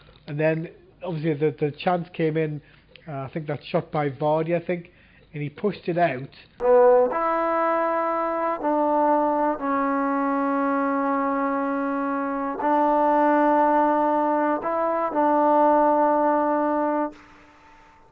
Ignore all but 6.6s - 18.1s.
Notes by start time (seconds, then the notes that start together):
6.60 B3
7.11 E4
8.60 D4
9.58 C#4
12.61 D4
14.62 E4
15.12 D4